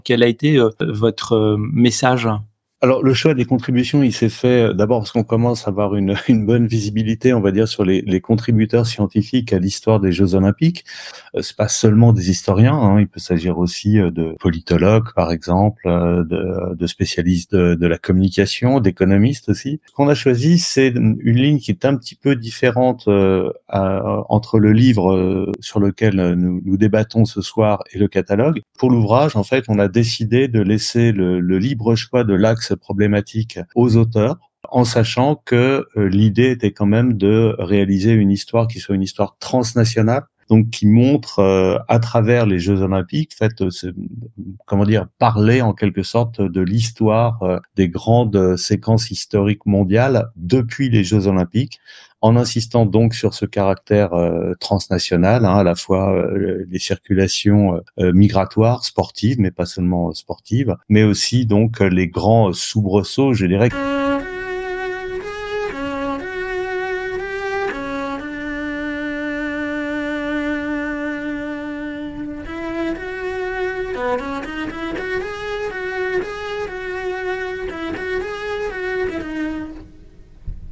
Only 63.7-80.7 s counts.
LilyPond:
\new Staff \with { instrumentName = "cello" } { \time 4/4 \tempo 4 = 120 cis'4 fis'2 gis'4 | cis'4 fis'2 g'4 | cis'4 d'2.~ | d'1~ |
d'4. e'4 fis'4.~ | fis'8 b8 cis'8 dis'8 e'8 fis'8 gis'4 | fis'4 gis'4 fis'2 | e'8 fis'8 gis'4 fis'8. e'16 dis'4 | }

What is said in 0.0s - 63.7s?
Quel a été votre message? Alors le choix des contributions, il s'est fait euh, d'abord parce qu'on commence à avoir une, une, bonne visibilité, on va dire, sur les, les contributeurs scientifiques à l'histoire des Jeux Olympiques. Euh, c'est pas seulement des historiens, hein, il peut s'agir aussi euh, de politologues, par exemple, de, de spécialistes de, de, la communication, d'économistes aussi. Ce qu'on a choisi, c'est une ligne qui est un petit peu différente entre le livre sur lequel nous, nous, débattons ce soir et le catalogue. Pour l'ouvrage, en fait, on a décidé de laisser le, le libre choix de l'axe problématique aux auteurs en sachant que euh, l'idée était quand même de réaliser une histoire qui soit une histoire transnationale donc qui montre euh, à travers les Jeux Olympiques, fait, euh, comment dire, parler en quelque sorte de l'histoire des grandes séquences historiques mondiales depuis les Jeux Olympiques, en insistant donc sur ce caractère euh, transnational, hein, à la fois euh, les circulations euh, migratoires, sportives, mais pas seulement sportives, mais aussi donc les grands soubresauts, je dirais,